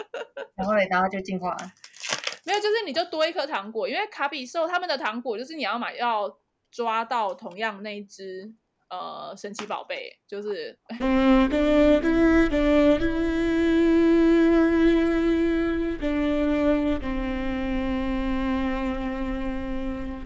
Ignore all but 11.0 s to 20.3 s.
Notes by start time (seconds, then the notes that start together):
11.00 C4
11.50 D4
12.03 E4
12.50 D4
13.00 E4
16.00 D4
17.00 C4